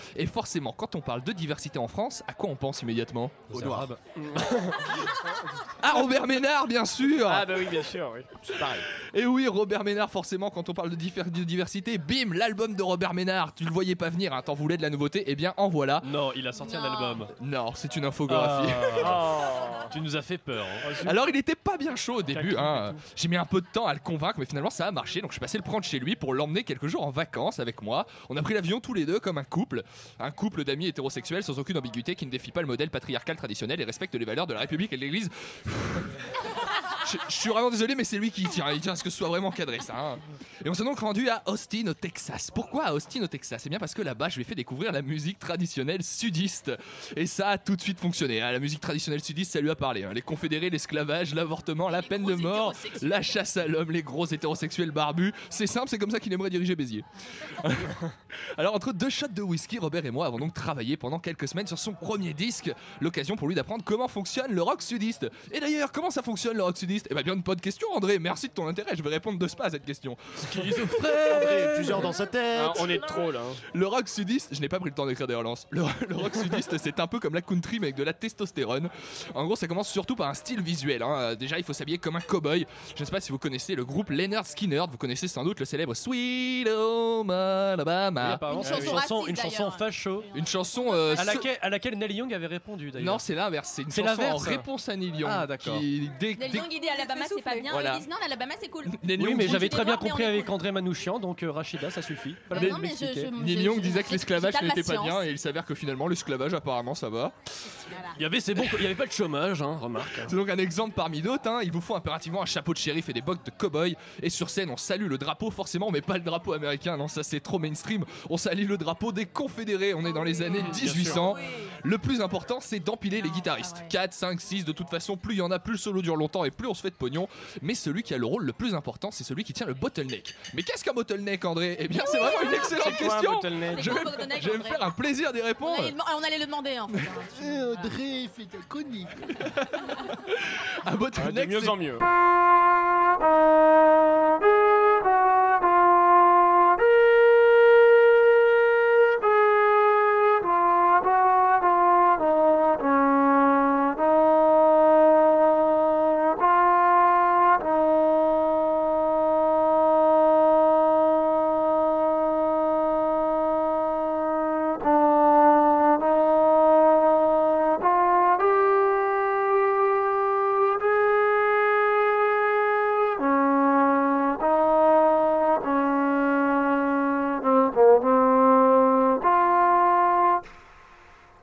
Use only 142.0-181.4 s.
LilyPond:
\new Staff \with { instrumentName = "trombone" } { \time 4/4 \tempo 4 = 50 f'4 dis'4 gis'8 fis'8 f'4 | ais'2 gis'4 f'8 fis'8 | f'8 dis'8 cis'4 dis'2 | f'4 dis'2.~ |
dis'2. d'4 | dis'4. f'8 g'2 | gis'2 cis'4 dis'4 | cis'4. c'16 ais16 c'4 f'4 | }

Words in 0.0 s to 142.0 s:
Et forcément, quand on parle de diversité en France, à quoi on pense immédiatement? Au noir. Ah, Robert Ménard, bien sûr Ah, bah oui, bien sûr, oui. C'est pareil. Et oui, Robert Ménard, forcément, quand on parle de, diffé- de diversité, bim, l'album de Robert Ménard. Tu le voyais pas venir, hein, t'en voulais de la nouveauté, eh bien en voilà. Non, il a sorti un album. Non, c'est une infographie. Ah. Tu nous as fait peur. hein. Alors il était pas bien chaud au début, hein. j'ai mis un peu de temps à le convaincre, mais finalement ça a marché, donc je suis passé le prendre chez lui pour l'emmener quelques jours en vacances avec moi. On a pris l'avion tous les deux comme un couple, un couple d'amis hétérosexuels sans aucune ambiguïté qui ne défie pas le modèle patriarcal traditionnel et respecte les valeurs de la République et de l'Église. Je, je suis vraiment désolé, mais c'est lui qui y tient. Il tient à ce que ce soit vraiment cadré, ça. hein. Et on s'est donc rendu à Austin, au Texas. Pourquoi à Austin, au Texas? C'est bien parce que là-bas, je lui ai fait découvrir la musique traditionnelle sudiste. Et ça a tout de suite fonctionné. hein. La musique traditionnelle sudiste, ça lui a parlé. hein. Les confédérés, l'esclavage, l'avortement, la peine de mort, la chasse à l'homme, les gros hétérosexuels barbus. C'est simple, c'est comme ça qu'il aimerait diriger Béziers. Alors, entre deux shots de whisky, Robert et moi avons donc travaillé pendant quelques semaines sur son premier disque. L'occasion pour lui d'apprendre comment fonctionne le rock sudiste. Et d'ailleurs, comment ça fonctionne le rock sudiste? Eh bien, bien une bonne question, André. Merci de ton intérêt. Je vais répondre de ce pas à cette question. André, plusieurs dans sa tête. Ah, on est trop là. hein. Le rock sudiste, je n'ai pas pris le temps d'écrire des relances. Le, le rock sudiste, c'est un peu comme la country, mais avec de la testostérone. En gros, ça commence surtout par un style visuel. hein. Euh, Déjà, il faut s'habiller comme un cowboy. Je ne sais pas si vous connaissez le groupe Leonard Skinner. Vous connaissez sans doute le célèbre Sweet Home Alabama. Oui, Une c'est une chanson raciste, une chanson facho. Une chanson. euh, À laquelle, à laquelle Neil Young avait répondu d'ailleurs. Non, c'est l'inverse. C'est une C'est chanson en l'inverse. réponse à Neil Young. Ah, d'accord. qui- dès- Neil Young, il dit Alabama, c'est pas bien. Voilà. Ils disent non, l'Alabama, c'est cool. Neil Oui, mais j'avais très bien compris avec cool. André Manouchian, donc euh, Rachida, ça suffit. Pas la peine non, mais je- d'expliquer. je- Neil Young je- disait que l'esclavage n'était pas bien et il s'avère que finalement l'esclavage apparemment ça va. Il y avait, c'est bon, il y avait pas de chômage, hein, remarque. C'est donc un exemple parmi d'autres. hein. Il vous faut impérativement un chapeau de shérif et des bottes de cow-boy. Et sur scène, on salue le drapeau, forcément, mais pas le drapeau américain. Non, ça c'est trop mainstream. On salue le drapeau des confédérés. On est dans les années 1800. Le plus important, c'est d'empiler les guitaristes. 4, 5, 6, de toute façon, plus il y en a, plus le solo dure longtemps et plus on se fait de pognon. Mais celui qui a le rôle le plus important, c'est celui qui tient le bottleneck. Mais qu'est-ce qu'un bottleneck, André? Eh bien, c'est vraiment une excellente quoi un question. bottleneck Je vais, C'est quoi un bottleneck, je vais me faire un plaisir d'y On répondre. allait, le- on allait le demander en fait. hein. André, fais ta conique. Un bottleneck, de mieux c'est- en mieux.